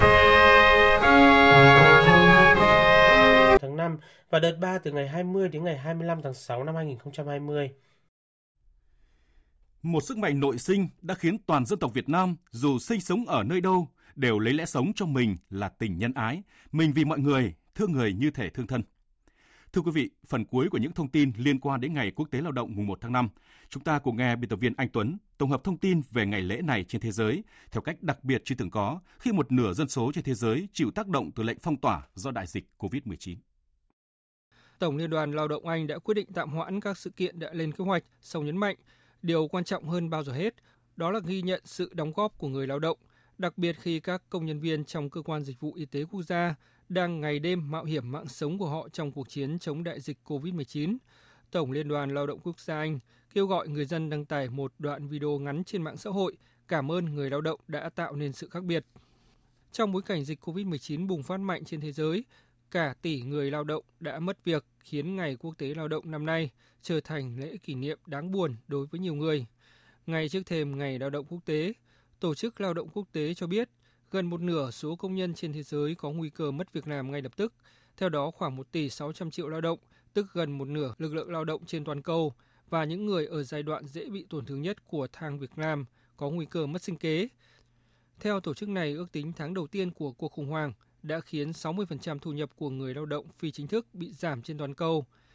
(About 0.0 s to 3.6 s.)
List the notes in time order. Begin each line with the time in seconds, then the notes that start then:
0.00 G#3 G#4 C5 D#5
1.01 C#4 C#5 F5
1.51 C#3
1.80 D#3
2.05 F3 G#5
2.30 F#3
2.54 G#3 C5 D#5
3.08 C4
3.34 G4